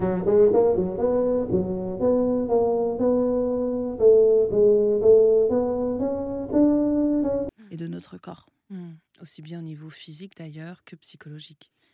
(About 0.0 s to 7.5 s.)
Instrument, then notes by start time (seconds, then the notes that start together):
tuba
0.00 F#3
0.26 G#3
0.53 A#3
0.75 F#3
0.98 B3
1.51 F#3
2.00 B3
2.48 A#3
2.98 B3
3.99 A3
4.51 G#3
5.01 A3
5.49 B3
5.99 C#4
6.52 D4
7.22 C#4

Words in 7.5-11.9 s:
et de notre corps. Hmm. Aussi bien au niveau physique d'ailleurs que psychologique.